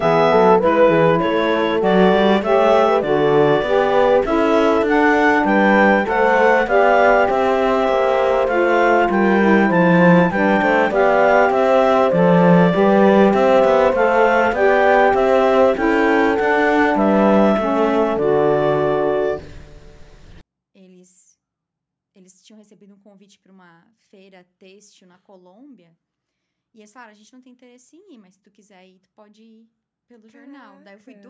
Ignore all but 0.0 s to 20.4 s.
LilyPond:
<<
  \new Staff \with { instrumentName = "clarinet" } { \time 4/4 \tempo 4 = 99 e''4 b'4 cis''4 d''4 | e''4 d''2 e''4 | fis''4 g''4 fis''4 f''4 | e''2 f''4 g''4 |
a''4 g''4 f''4 e''4 | d''2 e''4 f''4 | g''4 e''4 g''4 fis''4 | e''2 d''2 | }
  \new Staff \with { instrumentName = "horn" } { \time 4/4 gis'8 a'8 b'8 gis'8 a'2 | cis''8. b'16 a'4 b'4 a'4~ | a'4 b'4 c''4 d''4 | c''2. ais'4 |
c''4 b'8 c''8 d''4 c''4~ | c''4 b'4 c''2 | d''4 c''4 a'2 | b'4 a'2. | }
  \new Staff \with { instrumentName = "saxophone" } { \time 4/4 b4 e'2 fis'4 | g'4 fis'4 g'4 e'4 | d'2 a'4 g'4~ | g'2 f'4. e'8~ |
e'4 d'4 g'2 | a'4 g'2 a'4 | g'2 e'4 d'4~ | d'4 cis'4 fis'2 | }
  \new Staff \with { instrumentName = "cello" } { \time 4/4 e8 fis8 gis8 e8 a4 fis8 g8 | a4 d4 b4 cis'4 | d'4 g4 a4 b4 | c'4 ais4 a4 g4 |
f4 g8 a8 b4 c'4 | f4 g4 c'8 b8 a4 | b4 c'4 cis'4 d'4 | g4 a4 d2 | }
>>